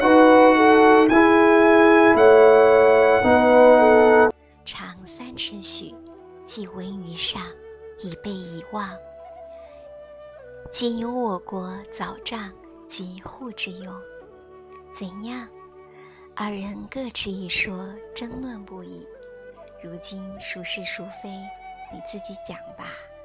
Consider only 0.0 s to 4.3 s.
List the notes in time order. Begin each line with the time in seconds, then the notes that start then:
0.00 D#4 F#4 B4 F#5
0.55 A4
1.08 E4 G#4 G#5
2.14 A3 C#5 F#5
3.23 B3 D#4 B4
3.78 A4